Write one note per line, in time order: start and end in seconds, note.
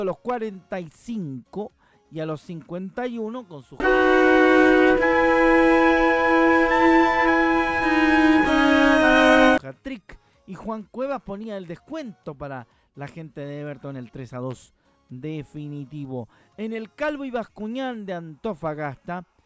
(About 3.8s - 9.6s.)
3.80 4.95 D#4
3.80 4.97 F#4
3.80 8.45 B4
3.80 4.97 F#5
4.98 8.44 E4
4.98 7.82 E4
4.98 6.70 G#5
6.70 7.26 A5
7.26 8.99 G#5
7.82 8.40 D#4
8.44 9.00 C#4
8.44 9.58 D#4
8.44 9.58 D#5
9.00 9.58 C4
9.00 9.58 F#5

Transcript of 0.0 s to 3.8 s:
los 45 y a los 51 con su